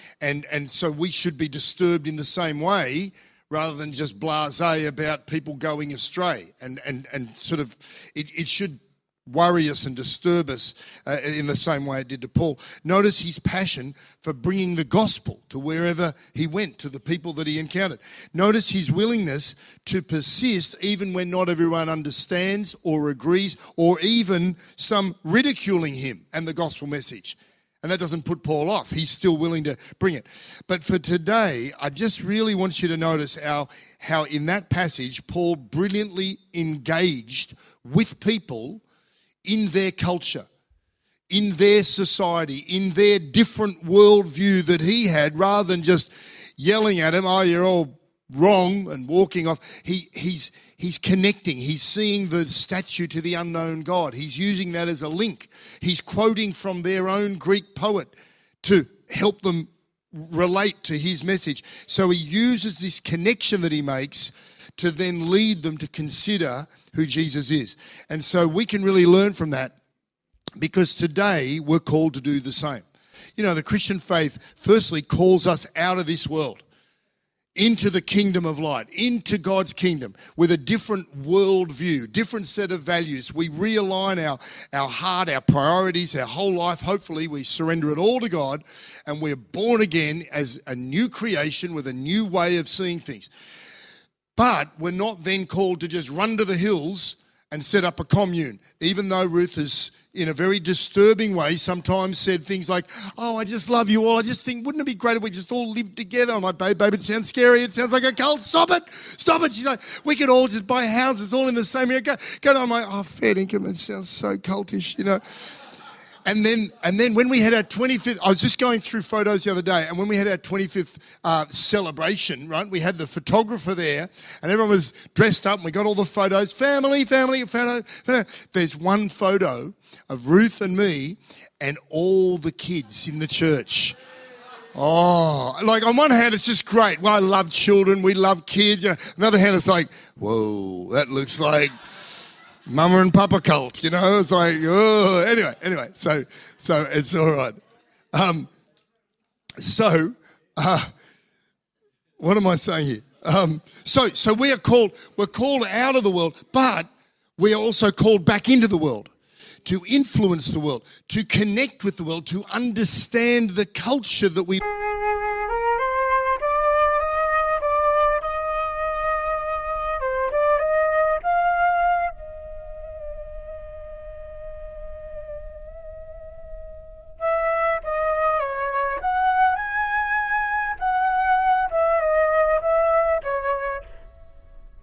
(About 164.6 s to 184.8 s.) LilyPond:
\new Staff \with { instrumentName = "flute" } { \time 4/4 \tempo 4 = 100 gis'4. ais'8 c''4 d''4 | dis''4 d''4 dis''2~ | dis''4 c''8 d''8 dis''4 f''4~ | f''8 dis''2.~ dis''8~ |
dis''1~ | dis''4 e''4 dis''4 cis''4 | fis''4 gis''2 fis''4~ | fis''8 e''8 dis''4 e''4 cis''4 | }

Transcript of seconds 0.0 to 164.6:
And, and so we should be disturbed in the same way, rather than just blase about people going astray. And, and, and sort of, it, it should worry us and disturb us uh, in the same way it did to Paul. Notice his passion for bringing the gospel to wherever he went, to the people that he encountered. Notice his willingness to persist even when not everyone understands or agrees, or even some ridiculing him and the gospel message. And that doesn't put Paul off. He's still willing to bring it. But for today, I just really want you to notice how, how in that passage, Paul brilliantly engaged with people in their culture, in their society, in their different worldview that he had, rather than just yelling at him, oh, you're all wrong and walking off. He, he's, he's connecting. He's seeing the statue to the unknown God. He's using that as a link. He's quoting from their own Greek poet to help them relate to his message. So he uses this connection that he makes to then lead them to consider who Jesus is. And so we can really learn from that because today we're called to do the same. You know, the Christian faith firstly calls us out of this world into the kingdom of light, into God's kingdom with a different worldview, different set of values. We realign our, our heart, our priorities, our whole life. Hopefully, we surrender it all to God and we're born again as a new creation with a new way of seeing things. But we're not then called to just run to the hills and set up a commune, even though Ruth has, in a very disturbing way, sometimes said things like, Oh, I just love you all. I just think, wouldn't it be great if we just all lived together? I'm like, Babe, babe, it sounds scary. It sounds like a cult. Stop it. Stop it. She's like, We could all just buy houses all in the same area. Go, go. I'm like, Oh, fair income. It sounds so cultish, you know. And then, and then when we had our 25th, I was just going through photos the other day, and when we had our 25th uh, celebration, right, we had the photographer there, and everyone was dressed up, and we got all the photos, family, family, photo, photo. There's one photo of Ruth and me, and all the kids in the church. Oh, like on one hand, it's just great. Well, I love children, we love kids. You know, another hand, it's like, whoa, that looks like mama and papa cult, you know? It's like, oh, anyway, anyway, so, so it's all right. Um, so, uh, what am I saying here? Um, so, so we are called, we're called out of the world, but we are also called back into the world to influence the world, to connect with the world, to understand the culture that we